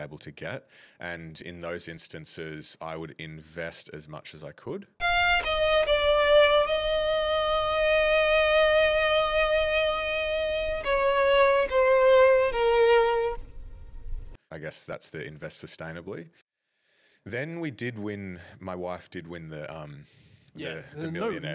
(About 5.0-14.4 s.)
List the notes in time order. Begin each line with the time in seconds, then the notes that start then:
5.00 F5
5.44 D#5
5.86 D5
6.66 D#5
10.84 C#5
11.70 C5
12.52 A#4